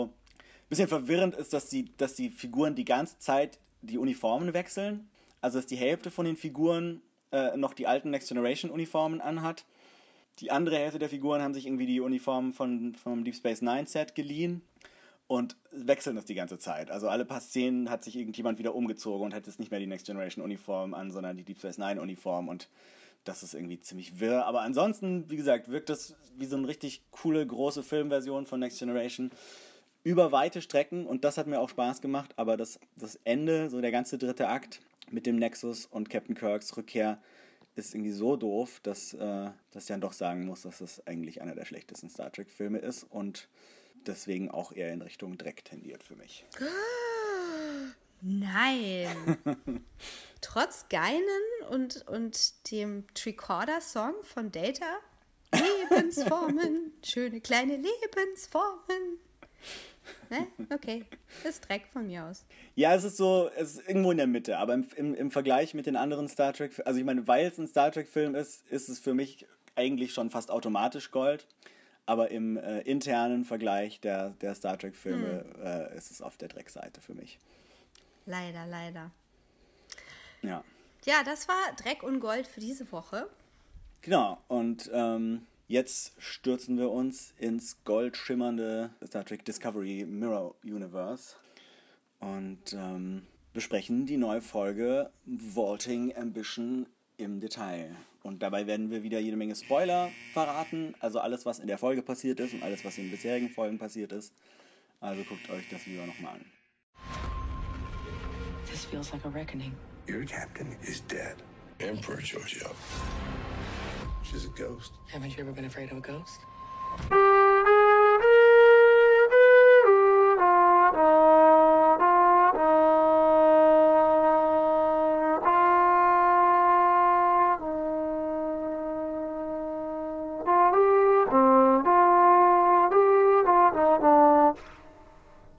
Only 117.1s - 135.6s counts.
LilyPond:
\new Staff \with { instrumentName = "trombone" } { \time 4/4 \tempo 4 = 110 g'4 gis'4 ais'2 | b'4 g'4 f'4 dis'4~ | dis'4 f'4 dis'2~ | dis'2.~ dis'16 f'8.~ |
f'2.~ f'16 dis'8.~ | dis'1~ | dis'8 f'8 g'4 c'4 f'4~ | f'4 g'4 f'8 dis'8 d'4 | }